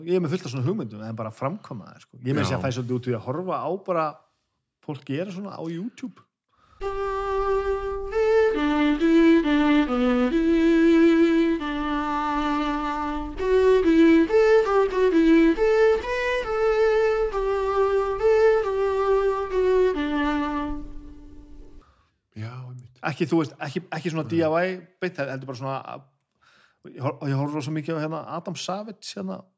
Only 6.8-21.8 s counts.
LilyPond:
\new Staff \with { instrumentName = "viola" } { \time 4/4 \tempo 4 = 137 g'2. a'4 | d'4 e'4 d'4 b4 | e'2. d'4~ | d'2. fis'4 |
e'4 a'4 g'8 fis'8 e'4 | a'4 b'4 a'2 | g'2 a'4 g'4~ | g'4 fis'4 d'2 | }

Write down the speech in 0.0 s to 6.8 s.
ég er með fullt af svona hugmyndum en bara framkoma það sko. ég með Já. sér að fæ svolítið út í að horfa á bara fólk gera svona á YouTube.